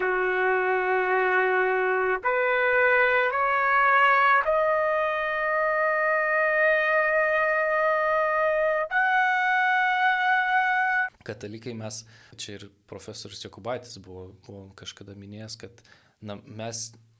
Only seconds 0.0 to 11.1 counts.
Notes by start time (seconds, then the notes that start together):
0.00 F#4
2.23 B4
3.31 C#5
4.44 D#5
8.89 F#5